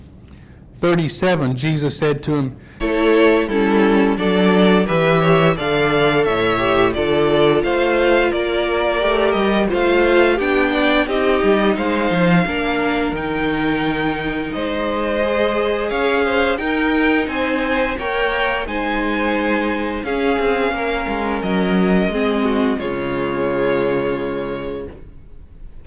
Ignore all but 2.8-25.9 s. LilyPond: <<
  \new Staff \with { instrumentName = "violin" } { \time 4/4 \tempo 4 = 87 cis''4 a'4 d''4 e''4 | f''4 e''4 d''4 f''4 | d''4. dis''8 f''4 g''4 | dis''4 f''2 g''4~ |
g''4 dis''2 f''4 | g''4 gis''4 g''4 gis''4~ | gis''4 f''2 dis''4~ | dis''4 cis''2. | }
  \new Staff \with { instrumentName = "violin" } { \time 4/4 a'4 e'4 a'4 b'8 cis''8 | d''4 cis''4 a'4 c''4 | ais'2 c''4 g'8 d''8 | g'4 c''4 ais'2~ |
ais'4 c''2 cis''8 c''8 | ais'4 c''4 cis''4 c''4~ | c''4 gis'4 ais'2 | gis'8 fis'8 f'2. | }
  \new Staff \with { instrumentName = "viola" } { \time 4/4 e'4 cis'4 d'4 g'4 | a'4. g'8 f'2~ | f'4 g'4 f'4 d'4 | dis'2 d'4 dis'4~ |
dis'2 gis'2 | dis'2 ais'4 dis'4~ | dis'4 cis'2. | c'4 gis2. | }
  \new Staff \with { instrumentName = "cello" } { \time 4/4 a4 g4 fis4 e4 | d4 a,4 d4 a4 | ais4 a8 g8 a4 b4 | c'8 g8 gis8 f8 ais4 dis4~ |
dis4 gis2 cis'4 | dis'4 c'4 ais4 gis4~ | gis4 cis'8 c'8 ais8 gis8 fis4 | gis4 cis2. | }
>>